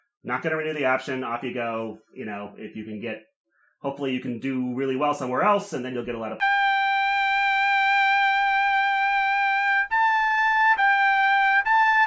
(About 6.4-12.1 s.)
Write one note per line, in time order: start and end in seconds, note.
6.40 9.88 G5
9.90 10.77 A5
10.77 11.64 G5
11.65 12.07 A5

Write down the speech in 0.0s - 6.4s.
not going to renew the option. Off you go. You know, if you can get, hopefully you can do really well somewhere else and then you'll get a lot of